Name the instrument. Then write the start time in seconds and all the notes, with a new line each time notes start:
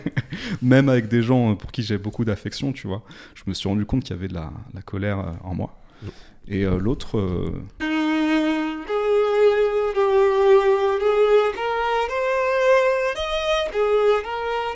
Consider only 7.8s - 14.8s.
violin
7.80 D#4
8.87 G#4
9.94 G4
10.99 G#4
11.55 A#4
12.09 C5
13.15 D#5
13.72 G#4
14.23 A#4